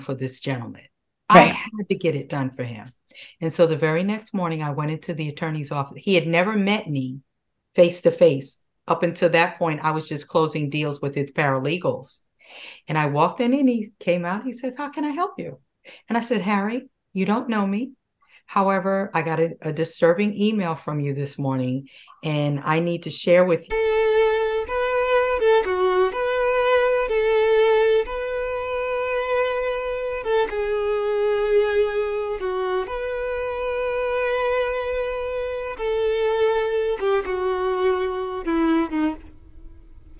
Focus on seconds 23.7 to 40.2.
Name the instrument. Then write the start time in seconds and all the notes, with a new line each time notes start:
violin
23.70 A4
24.67 B4
25.39 A4
25.65 F#4
26.12 B4
27.08 A4
28.05 B4
30.23 A4
30.50 G#4
32.40 F#4
32.86 B4
35.77 A4
37.00 G4
37.25 F#4
38.44 E4
38.90 D#4